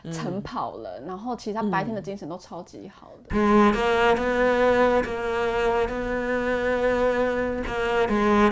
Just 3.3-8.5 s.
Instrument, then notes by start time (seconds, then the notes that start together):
cello
3.32 G#3
3.73 A#3
4.17 B3
5.04 A#3
5.88 B3
7.67 A#3
8.08 G#3